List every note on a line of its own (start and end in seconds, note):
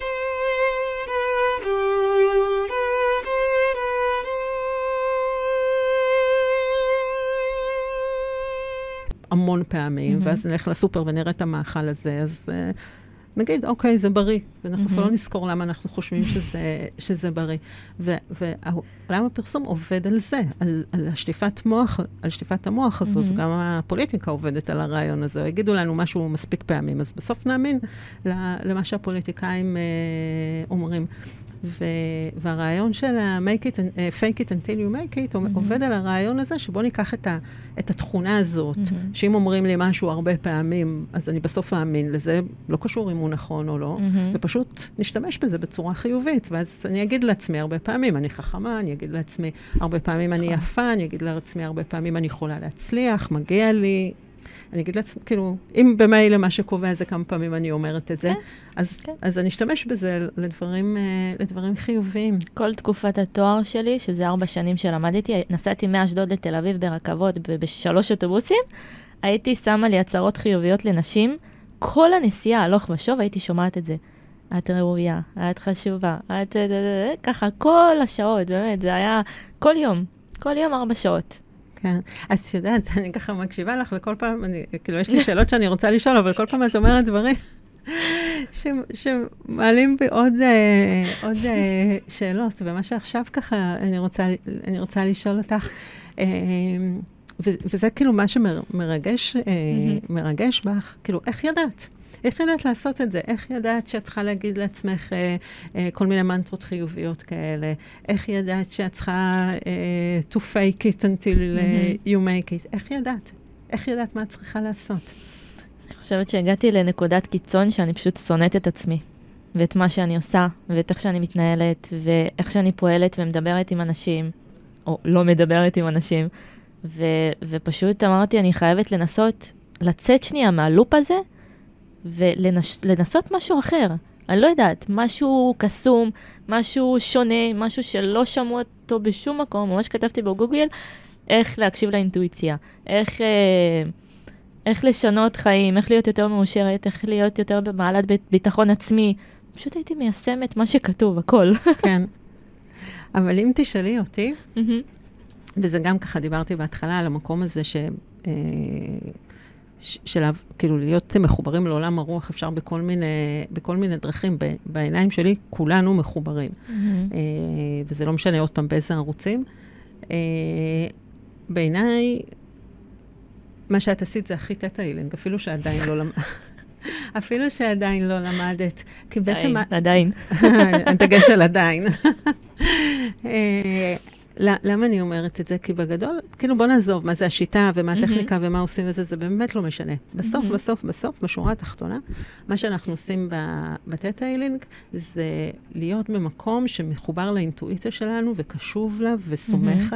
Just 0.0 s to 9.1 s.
0.00 1.06 C5
1.06 1.60 B4
1.63 2.69 G4
2.69 3.22 B4
3.25 3.75 C5
3.75 4.24 B4
4.24 9.06 C5